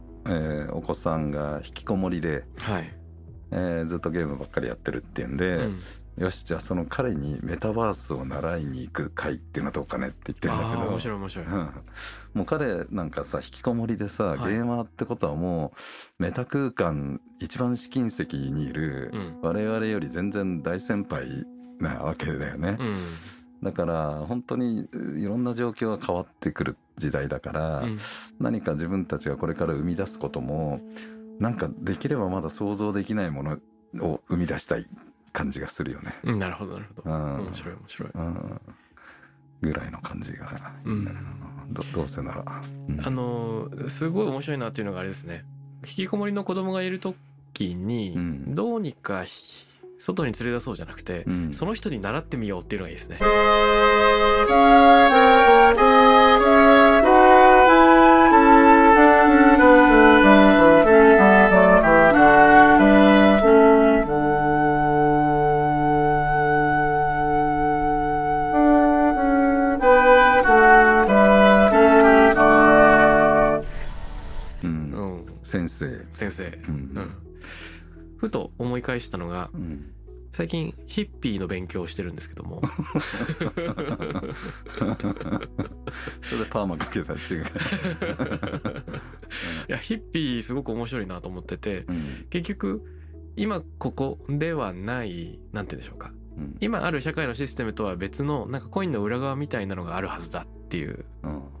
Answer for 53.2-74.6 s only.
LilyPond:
<<
  \new Staff \with { instrumentName = "flute" } { \time 4/4 \tempo 4 = 94 dis''2 f''4 g''4 | gis''4 e''4 fis''4 gis''4 | a''4 fis''2 e''4~ | e''4 d''8 e''8 fis''4 e''4~ |
e''4 fis''2.~ | fis''1~ | fis''2 g''4 fis''4 | e''2 d''2 | }
  \new Staff \with { instrumentName = "oboe" } { \time 4/4 c''2 cis''2 | dis''4 cis''4 b'2 | a'2 b'2 | a'4. g'8 fis'4 b'4 |
a'1~ | a'1~ | a'2 b'4 fis'4 | b'4 a'8 g'8 fis'2 | }
  \new Staff \with { instrumentName = "clarinet" } { \time 4/4 gis'2. ais'4 | gis'2 fis'4 e'4~ | e'4 d'2. | cis'8 b8 a4 d'2 |
cis'4 d'2.~ | d'1~ | d'1~ | d'4 cis'4 a2 | }
  \new Staff \with { instrumentName = "bassoon" } { \time 4/4 gis2 cis'4 c'8 ais8 | c'4 cis'4 dis'4 e'4 | cis'4 d'8 cis'8 b8 a8 g8 e8 | a8 g8 fis8 e8 d4 g4 |
a4 d2.~ | d1 | d'4 cis'4 b4 a4 | g4 a4 d2 | }
>>